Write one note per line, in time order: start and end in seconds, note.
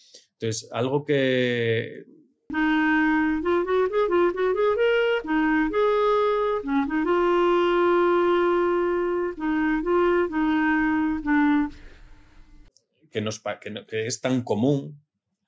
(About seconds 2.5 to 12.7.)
2.50 3.42 D#4
3.42 3.64 F4
3.64 3.87 F#4
3.89 4.08 G#4
4.08 4.31 F4
4.34 4.54 F#4
4.54 4.76 G#4
4.76 5.21 A#4
5.24 5.70 D#4
5.70 6.61 G#4
6.62 6.85 C#4
6.86 7.04 D#4
7.04 9.33 F4
9.37 9.82 D#4
9.82 10.28 F4
10.28 11.20 D#4
11.22 11.68 D4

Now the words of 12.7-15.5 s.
que, nos, que, es tan común,